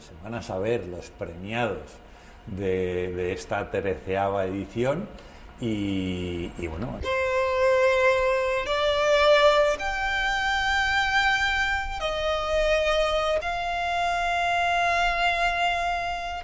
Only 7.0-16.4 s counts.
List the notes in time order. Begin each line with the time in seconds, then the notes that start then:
7.04 C5
8.65 D5
9.79 G5
12.00 D#5
13.41 F5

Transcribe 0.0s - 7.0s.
se van a saber los premiados de, esta terceava edición y, bueno,